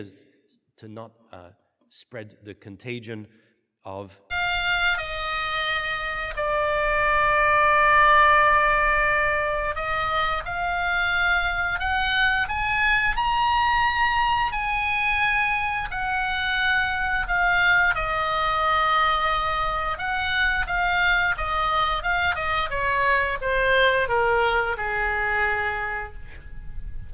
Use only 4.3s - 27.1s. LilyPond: \new Staff \with { instrumentName = "oboe" } { \time 4/4 \tempo 4 = 88 f''4 dis''2 d''4~ | d''1 | dis''4 f''2 fis''4 | gis''4 ais''2 gis''4~ |
gis''4 fis''2 f''4 | dis''2. fis''4 | f''4 dis''4 f''8 dis''8 cis''4 | c''4 ais'4 gis'2 | }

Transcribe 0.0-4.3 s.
is to not uh, spread the contagion of